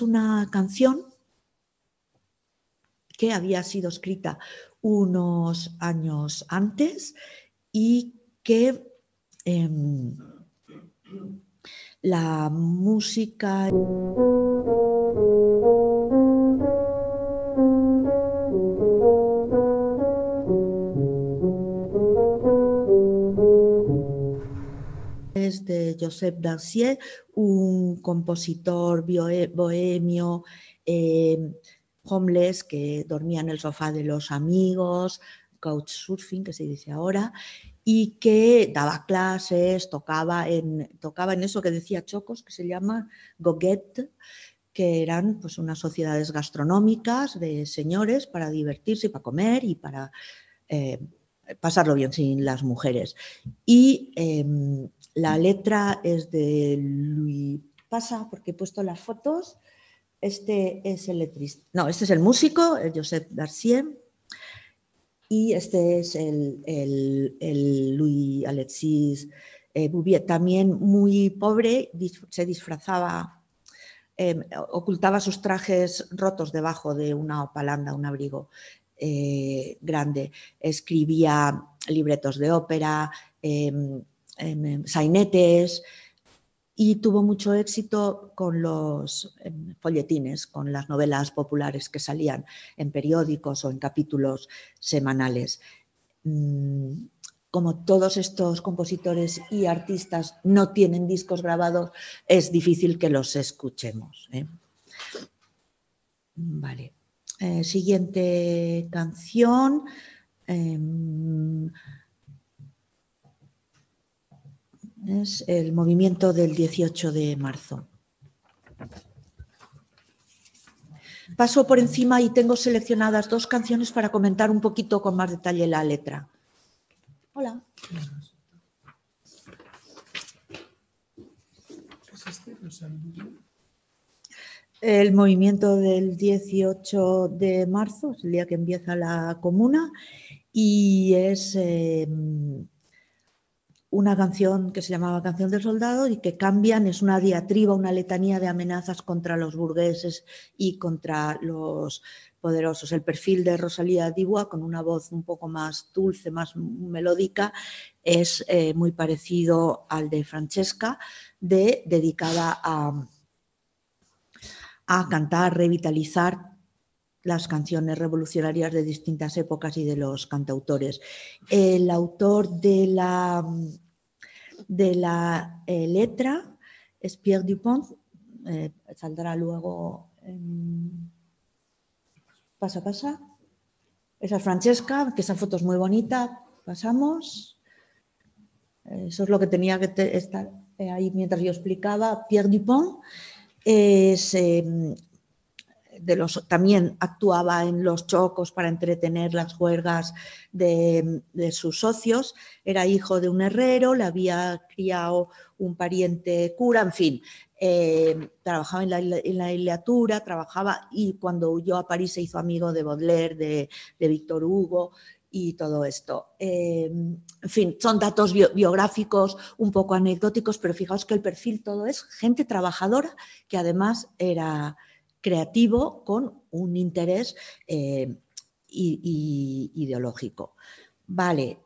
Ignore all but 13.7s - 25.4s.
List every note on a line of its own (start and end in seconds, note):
13.70 14.16 F#3
14.16 14.64 B3
14.66 15.14 A#3
15.15 15.62 G#3
15.62 16.10 A#3
16.10 16.58 C4
16.60 17.55 C#4
17.55 18.04 C4
18.04 18.51 C#4
18.51 18.75 F#3
18.79 19.00 G#3
19.00 19.48 A#3
19.51 19.97 B3
19.97 20.46 C#4
20.47 20.94 F#3
20.94 21.40 C#3
21.40 21.89 F#3
21.93 22.15 G#3
22.15 22.39 A#3
22.43 22.86 B3
22.86 23.34 G3
23.36 23.84 G#3
23.87 24.36 C#3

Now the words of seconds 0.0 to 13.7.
una canción que había sido escrita unos años antes y que em, la música